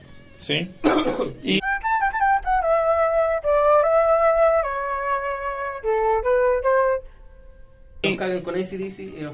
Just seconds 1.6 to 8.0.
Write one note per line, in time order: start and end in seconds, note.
1.60 1.80 G5
1.83 2.01 A5
2.01 2.11 G5
2.12 2.20 A5
2.20 2.40 G5
2.44 2.61 F#5
2.61 3.41 E5
3.43 3.82 D5
3.82 4.62 E5
4.62 5.82 C#5
5.83 6.22 A4
6.22 6.62 B4
6.62 7.02 C5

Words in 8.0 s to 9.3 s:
Y, nos caguen con ACDC. Y nos